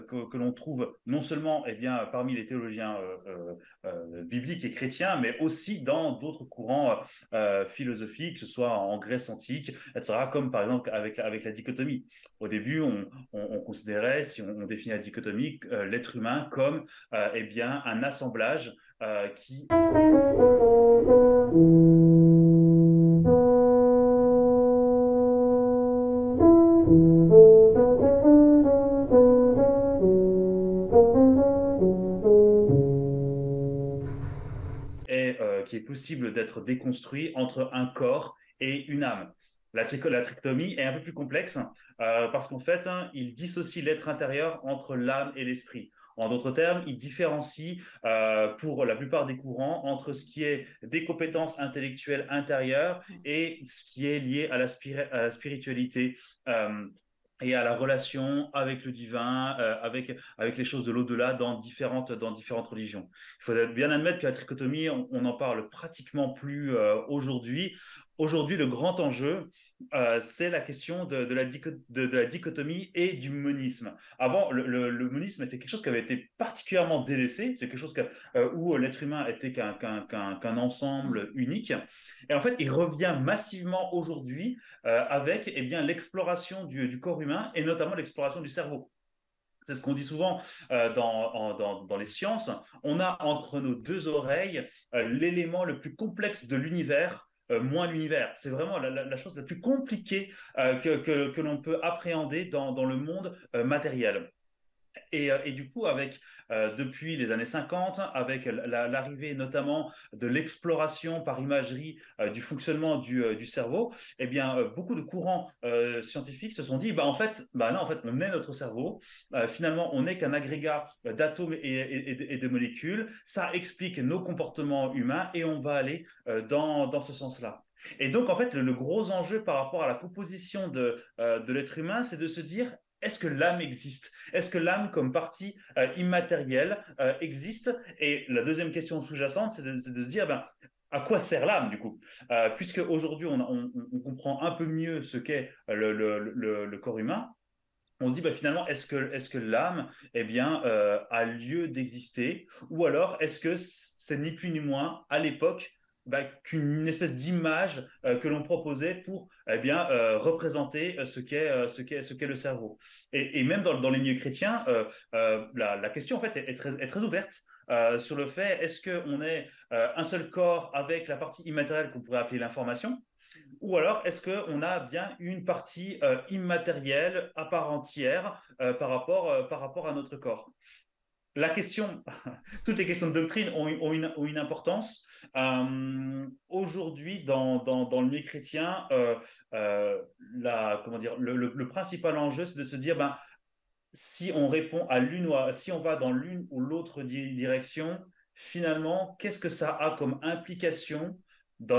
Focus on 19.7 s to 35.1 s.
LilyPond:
\new Staff \with { instrumentName = "tuba" } { \time 4/4 \tempo 4 = 134 e'8 dis'8 cis'8 b8 ais4 b4 | e1 | b1~ | b2. e'4 |
e4 a4 b8 cis'8 d'4 | cis'4 b4 cis'4 fis4~ | fis4 ais8 c'8 cis'4 fis4 | gis4 cis2. | }